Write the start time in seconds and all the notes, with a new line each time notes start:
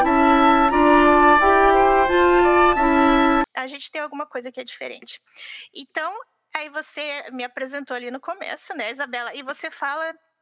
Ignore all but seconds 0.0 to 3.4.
0.00 C#4 E4 E5 A5
0.69 D4 F4 D5 A#5
1.05 A5
1.39 E4 G4 G5
1.73 C5
2.07 F4 A5
2.43 D5
2.75 C#4 E4 E5